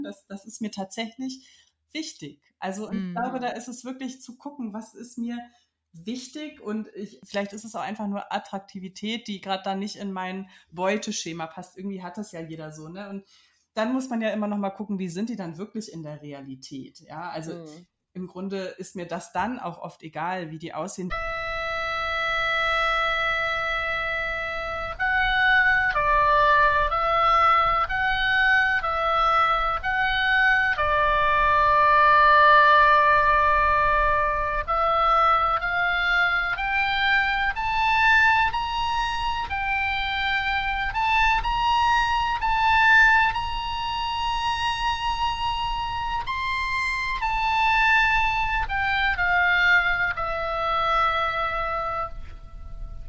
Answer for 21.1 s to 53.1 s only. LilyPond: \new Staff \with { instrumentName = "oboe" } { \time 4/4 \tempo 4 = 62 e''1 | fis''4 d''4 e''4 fis''4 | e''4 fis''4 d''2~ | d''2 e''4 f''4 |
g''4 a''4 ais''4 g''4~ | g''8 a''8 ais''4 a''4 ais''4~ | ais''2 c'''4 a''4~ | a''8 g''8 f''4 e''2 | }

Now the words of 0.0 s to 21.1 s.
Das, das ist mir tatsächlich wichtig. Also ich mm. glaube, da ist es wirklich zu gucken, was ist mir wichtig und ich, vielleicht ist es auch einfach nur Attraktivität, die gerade dann nicht in mein Beuteschema passt. Irgendwie hat das ja jeder so, ne? Und dann muss man ja immer noch mal gucken, wie sind die dann wirklich in der Realität? Ja, also mhm im Grunde ist mir das dann auch oft egal, wie die aussehen,